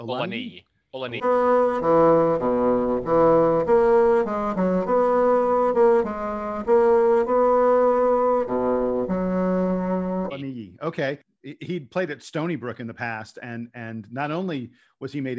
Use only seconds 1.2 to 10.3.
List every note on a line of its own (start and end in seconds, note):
1.20 1.81 B3
1.81 2.38 E3
2.38 2.99 B2
3.04 3.65 E3
3.66 4.24 A#3
4.24 4.55 G#3
4.55 4.85 F#3
4.85 5.73 B3
5.73 6.03 A#3
6.03 6.64 G#3
6.65 7.25 A#3
7.25 8.46 B3
8.46 9.07 B2
9.08 10.29 F#3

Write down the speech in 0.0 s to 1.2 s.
Olani. Olani.